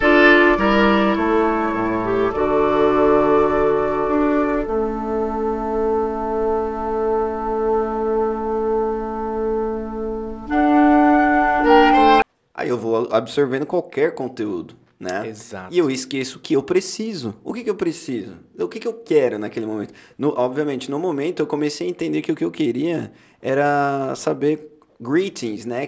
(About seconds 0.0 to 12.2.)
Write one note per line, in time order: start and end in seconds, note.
0.00 0.57 D4
0.00 0.57 F4
0.00 0.57 A4
0.00 1.15 D5
0.57 1.15 G3
0.57 2.03 E4
0.57 1.17 A#4
1.15 1.73 A3
1.15 11.64 A4
1.15 2.32 C#5
1.73 2.31 A2
2.04 2.33 G4
2.32 4.07 D3
2.32 4.66 F#4
2.32 4.65 D5
4.07 4.66 D4
4.65 10.49 A3
4.65 10.47 C#4
4.65 10.47 E5
10.47 12.22 D4
10.47 11.63 D4
10.47 11.65 F#5
11.63 11.92 A#3
11.63 11.93 A#4
11.63 12.22 G5
11.93 12.22 A3
11.93 12.22 C5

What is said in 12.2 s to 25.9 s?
Aí eu vou absorvendo qualquer conteúdo, né? Exato. E eu esqueço o que eu preciso. O que, que eu preciso? O que, que eu quero naquele momento? No, obviamente, no momento eu comecei a entender que o que eu queria era saber greetings, né?